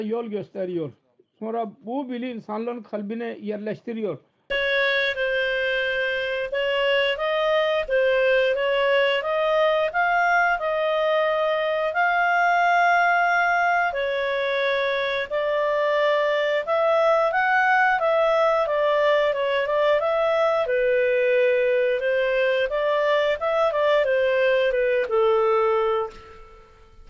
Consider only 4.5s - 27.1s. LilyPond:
\new Staff \with { instrumentName = "clarinet" } { \time 4/4 \tempo 4 = 89 cis''4 c''2 cis''4 | dis''4 c''4 cis''4 dis''4 | f''4 dis''2 f''4~ | f''2 cis''2 |
d''2 e''4 fis''4 | e''4 d''4 cis''8 d''8 e''4 | b'2 c''4 d''4 | e''8 d''8 c''4 b'8 a'4. | }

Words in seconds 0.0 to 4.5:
yol gösteriyor. Sonra bu bili insanların kalbine yerleştiriyor.